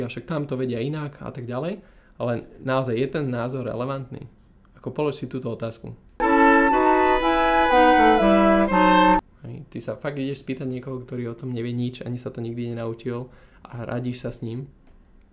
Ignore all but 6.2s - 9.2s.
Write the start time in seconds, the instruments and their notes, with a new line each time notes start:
6.20 bassoon C#4, clarinet E4, oboe A4, flute A5
6.69 bassoon D#4, clarinet F#4, oboe B4
7.20 clarinet E4, bassoon E4, flute G#5
7.68 bassoon B3, clarinet D#4, flute F#5
7.97 bassoon A3
8.18 bassoon G3, clarinet E4, flute E5
8.67 bassoon F#3, clarinet D#4, oboe C5, flute A5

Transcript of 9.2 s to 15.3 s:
Ty sa fakt ideš spýtať niekoho, ktorý o tom nevie nič, ani sa to nikdy nenaučil a radíš sa s ním.